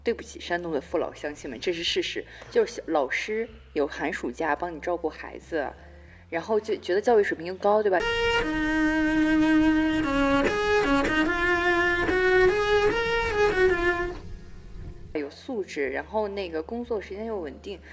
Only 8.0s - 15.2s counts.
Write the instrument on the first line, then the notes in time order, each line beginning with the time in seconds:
cello
8.00 A#4
8.41 D#4
10.04 C#4
10.48 G#4
10.84 C#4
11.07 D#4
11.26 F4
12.10 F#4
12.48 G#4
12.90 A#4
13.30 G#4
13.52 F#4
13.69 F4